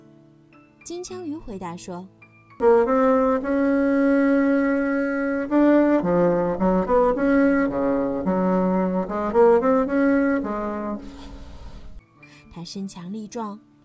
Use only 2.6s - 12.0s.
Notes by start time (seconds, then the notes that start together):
2.60 A#3
2.85 C4
3.42 C#4
5.49 D4
6.02 F3
6.59 F#3
6.86 B3
7.15 C#4
7.68 C#3
8.24 F#3
9.08 G#3
9.32 A#3
9.60 C4
9.86 C#4
10.43 G#3